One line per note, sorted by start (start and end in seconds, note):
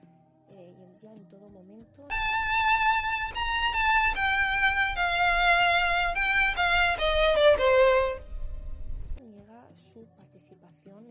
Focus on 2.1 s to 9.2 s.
2.10 3.31 A5
3.34 3.73 A#5
3.73 4.14 A5
4.15 4.95 G5
4.95 6.14 F5
6.14 6.55 G5
6.56 6.97 F5
6.98 7.36 D#5
7.36 7.56 D5
7.58 8.18 C5